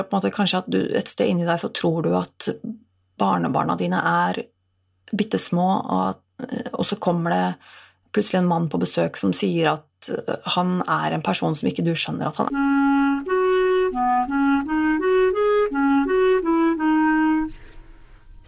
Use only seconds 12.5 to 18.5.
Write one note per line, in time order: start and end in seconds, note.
12.50 13.21 C#4
13.25 13.91 F#4
13.91 14.26 B3
14.26 14.62 C#4
14.65 14.99 D#4
14.99 15.32 F#4
15.32 15.67 G#4
15.70 16.05 C#4
16.05 16.40 F#4
16.41 16.76 E4
16.76 17.46 D#4